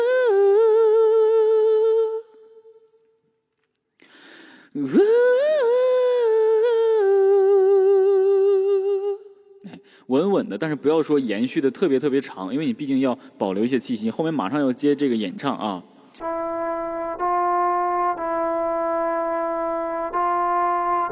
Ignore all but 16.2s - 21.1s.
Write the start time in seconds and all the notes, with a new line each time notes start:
16.20 E4
17.18 F4
18.16 E4
20.12 F4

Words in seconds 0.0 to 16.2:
稳稳的，但是不要说延续的特别特别长，因为你毕竟要保留一些气息，后面马上要接这个演唱啊。